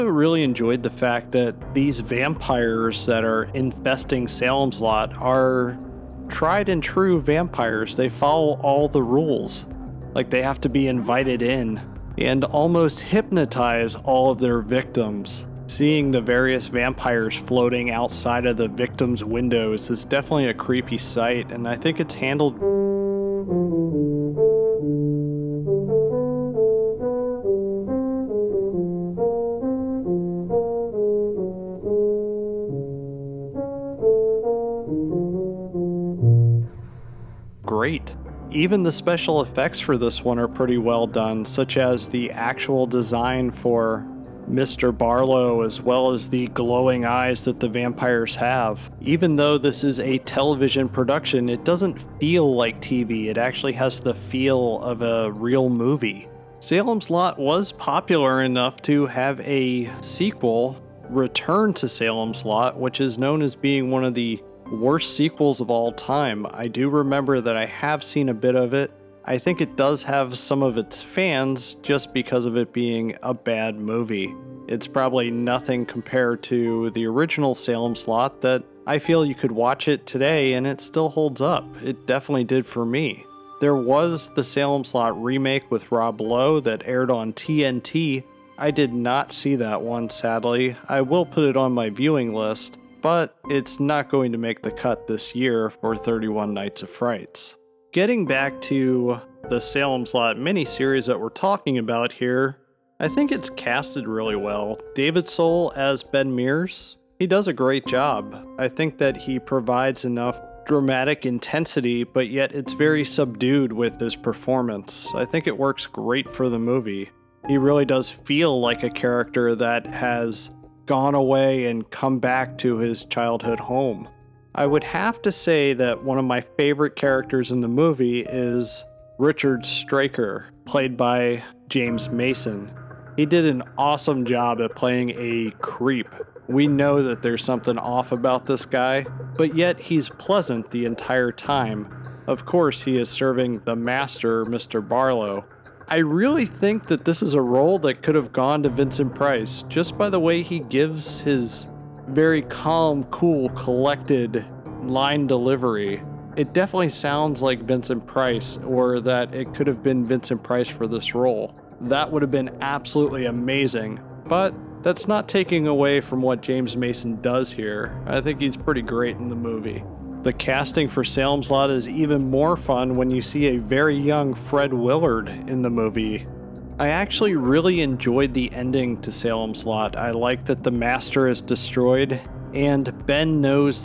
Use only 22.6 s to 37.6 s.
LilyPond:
\new Staff \with { instrumentName = "tuba" } { \time 4/4 \tempo 4 = 137 g2 f8 e8 d4 | a4 d2 g8 a8 | b4 a4 b4 g4 | c'4 gis8 g8 f4 ais4 |
c'4 f4 ais4 gis4 | fis4 gis2 cis4~ | cis4 cis'4 a4 ais4 | dis8 f8 fis4 f4 ais,4 | }